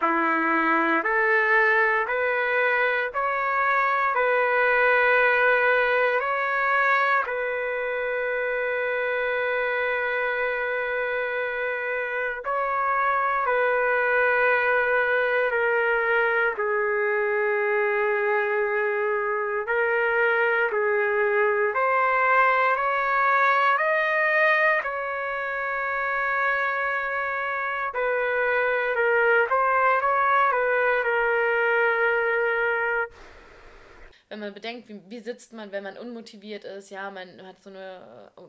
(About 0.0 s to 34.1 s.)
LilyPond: \new Staff \with { instrumentName = "trumpet" } { \time 4/4 \tempo 4 = 58 e'4 a'4 b'4 cis''4 | b'2 cis''4 b'4~ | b'1 | cis''4 b'2 ais'4 |
gis'2. ais'4 | gis'4 c''4 cis''4 dis''4 | cis''2. b'4 | ais'8 c''8 cis''8 b'8 ais'2 | }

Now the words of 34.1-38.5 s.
wenn man bedenkt, wie, wie sitzt man, wenn man unmotiviert ist, ja, man hat so eine